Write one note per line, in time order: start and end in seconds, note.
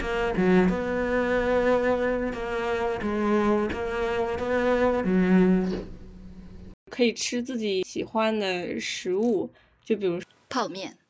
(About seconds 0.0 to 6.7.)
0.00 0.34 A#3
0.36 0.69 F#3
0.69 2.33 B3
2.33 3.00 A#3
3.02 3.69 G#3
3.72 4.39 A#3
4.39 5.04 B3
5.04 5.71 F#3